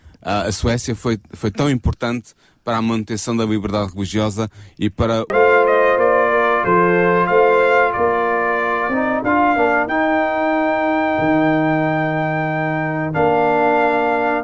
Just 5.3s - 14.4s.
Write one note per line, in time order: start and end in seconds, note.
5.30 5.97 A3
5.30 8.91 F4
5.30 6.28 C5
5.30 5.65 F5
5.66 5.98 D#5
5.97 6.62 A#3
5.97 6.64 D5
6.29 6.62 A#4
6.64 7.29 F3
6.64 7.28 A4
6.64 7.26 C5
7.26 7.94 A3
7.26 7.93 C5
7.26 7.91 F5
7.92 8.88 A#3
7.92 14.44 A#4
7.92 9.23 D5
8.88 9.21 C4
8.88 9.24 D#4
9.23 9.56 D4
9.23 9.56 F4
9.23 9.88 F5
9.56 9.87 A#3
9.56 9.88 D4
9.87 11.17 D#4
9.87 13.13 D#4
9.87 13.14 G5
11.18 13.14 D#3
13.13 14.44 A#3
13.13 14.43 D4
13.13 14.44 F5